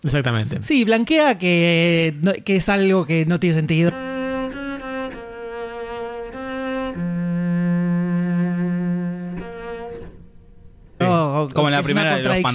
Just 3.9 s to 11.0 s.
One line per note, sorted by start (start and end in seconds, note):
3.90 4.51 C4
4.52 4.80 C#4
4.80 5.10 C4
5.13 6.33 A#3
6.33 6.93 C4
6.94 9.37 F3
9.40 10.00 A#3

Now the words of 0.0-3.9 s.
Exactamente. Sí, blanquea que, no- que es algo que no tiene sentido.